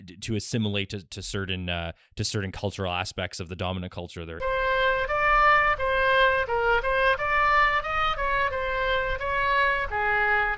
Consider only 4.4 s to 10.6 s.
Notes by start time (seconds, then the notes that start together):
4.40 C5
5.08 D5
5.78 C5
6.47 A#4
6.82 C5
7.18 D5
7.82 D#5
8.16 C#5
8.50 C5
9.19 C#5
9.90 G#4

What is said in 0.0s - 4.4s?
to assimilate to, to certain uh, to certain cultural aspects of the dominant culture they're